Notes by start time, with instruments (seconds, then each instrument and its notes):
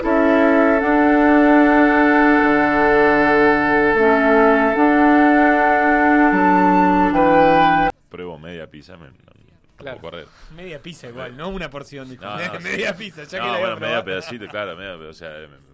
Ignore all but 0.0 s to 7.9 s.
0.00 bassoon C#4, clarinet E4, oboe A4, flute E5
0.79 clarinet D4, bassoon D4, flute F#5
2.42 bassoon D3
3.93 bassoon A3, clarinet C#4, flute E5
4.74 clarinet D4, bassoon D4, flute F#5
6.31 bassoon F#3, flute A5
7.11 bassoon E3, oboe B4, flute G5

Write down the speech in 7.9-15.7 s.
pruebo media pizza, me, Claro. puedo correr. Media pizza igual, no una porción, dijo. No, no, media sí. pizza, ya no, que la bueno, media pedacito, claro, media, o sea, me,